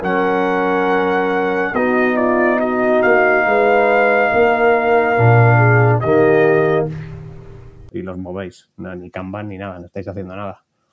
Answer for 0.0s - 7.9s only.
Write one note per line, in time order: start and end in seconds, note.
0.00 1.73 F#3
0.00 1.74 C#4
0.00 1.71 A#4
0.00 1.74 F#5
1.73 3.02 B3
1.73 5.16 D#4
1.73 2.16 F#4
1.73 2.16 D#5
2.16 2.58 F4
2.16 2.59 D5
2.59 3.45 F#4
2.59 3.02 D#5
3.02 3.45 A#3
3.02 6.00 F5
3.45 4.31 G#3
3.45 4.31 B4
4.31 5.17 A#3
4.31 5.56 A#4
5.16 6.03 A#2
5.16 6.02 D4
5.56 5.99 G#4
6.00 6.89 D#3
6.00 6.89 A#3
6.00 6.87 G4
6.00 6.86 D#5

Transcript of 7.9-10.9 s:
Y los movéis. No, ni Kanban ni nada, no estáis haciendo nada.